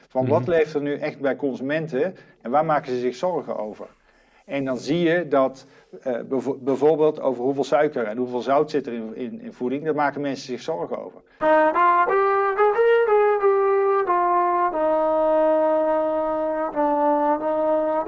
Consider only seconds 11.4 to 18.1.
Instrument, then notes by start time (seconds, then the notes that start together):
trombone
11.41 D#4
11.74 F4
12.09 G4
12.56 G#4
12.75 A#4
13.07 G#4
13.39 G4
14.06 F4
14.72 D#4
16.72 D4
17.39 D#4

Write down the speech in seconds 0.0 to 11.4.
Van wat Mhm. leeft er nu echt bij consumenten en waar maken ze zich zorgen over? En dan zie je dat uh, bev bijvoorbeeld over hoeveel suiker en hoeveel zout zit er in, in, in voeding, daar maken mensen zich zorgen over.